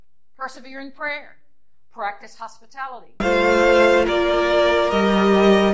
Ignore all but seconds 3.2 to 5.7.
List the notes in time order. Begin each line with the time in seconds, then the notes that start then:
3.20 A3 F4 C5 F5
4.05 A#3 A#4 D5
4.90 G3 G4 D#5